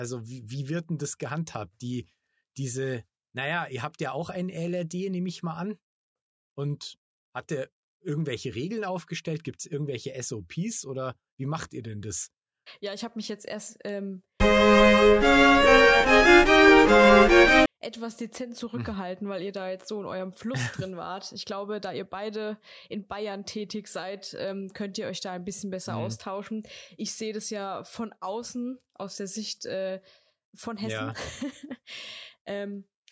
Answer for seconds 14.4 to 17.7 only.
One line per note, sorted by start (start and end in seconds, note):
14.40 15.21 G#3
14.40 15.63 G#4
14.40 15.22 C5
14.40 15.20 D#5
15.21 15.62 C#4
15.21 16.06 C#5
15.21 15.62 F5
15.64 15.85 C4
15.64 16.05 A#4
15.64 16.05 G5
15.85 16.03 A#3
16.03 16.24 C4
16.03 16.25 G#4
16.03 16.24 D#5
16.03 16.45 G#5
16.24 16.45 D4
16.24 16.45 F4
16.24 16.45 F5
16.45 16.86 D#4
16.45 16.84 G4
16.45 16.67 D#5
16.45 16.86 G5
16.67 16.87 A#4
16.84 17.27 G#3
16.84 17.05 G#4
16.84 17.28 C5
16.84 17.28 F5
17.08 17.28 G4
17.27 17.47 A#3
17.27 17.47 F4
17.27 17.47 C#5
17.27 17.66 G5
17.47 17.66 C4
17.47 17.66 D#4
17.47 17.66 D#5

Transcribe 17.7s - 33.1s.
etwas dezent zurückgehalten, weil ihr da jetzt so in eurem Fluss drin wart. Ich glaube, da ihr beide in Bayern tätig seid, ähm, könnt ihr euch da ein bisschen besser mhm. austauschen. Ich sehe das ja von außen, aus der Sicht äh, von Hessen. Ja. ähm,